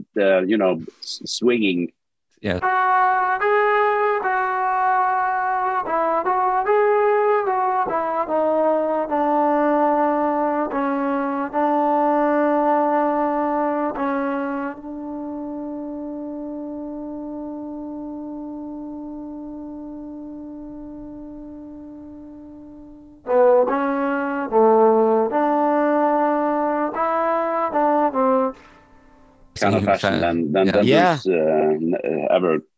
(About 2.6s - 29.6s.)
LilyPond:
\new Staff \with { instrumentName = "trombone" } { \time 4/4 \tempo 4 = 74 fis'4 gis'4 fis'2 | e'8 fis'8 gis'4 fis'8 e'8 dis'4 | d'2 cis'4 d'4~ | d'2 cis'4 d'4~ |
d'1~ | d'1~ | d'4. b8 cis'4 a4 | d'2 e'4 d'8 c'8 | }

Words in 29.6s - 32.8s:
kind of fashion fa- than than, yeah. than Yeah. Bruce, uh, uh, ever